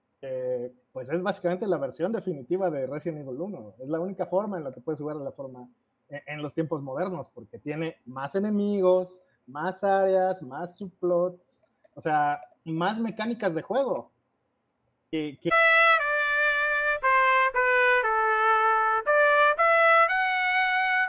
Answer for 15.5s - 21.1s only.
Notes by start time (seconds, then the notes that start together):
15.50 E5
15.99 D5
17.02 C5
17.54 B4
18.03 A4
19.06 D5
19.57 E5
20.08 F#5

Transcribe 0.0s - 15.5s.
pues es básicamente la versión definitiva de Resident Evil 1. Es la única forma en la que puedes jugar de la forma en, en los tiempos modernos, porque tiene más enemigos, más áreas, más subplots, o sea, más mecánicas de juego que, que,